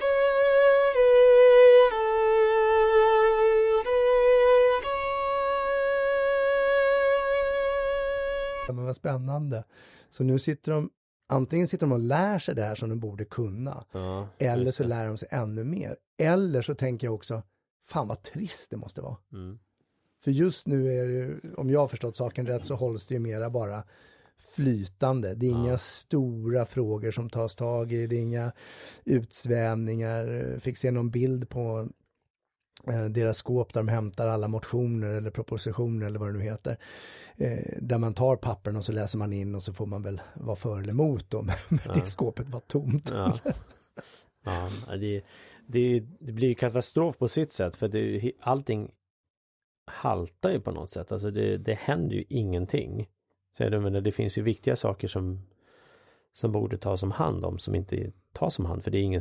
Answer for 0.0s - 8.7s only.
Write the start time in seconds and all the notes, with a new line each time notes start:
0.00 C#5
0.94 B4
1.90 A4
3.84 B4
4.83 C#5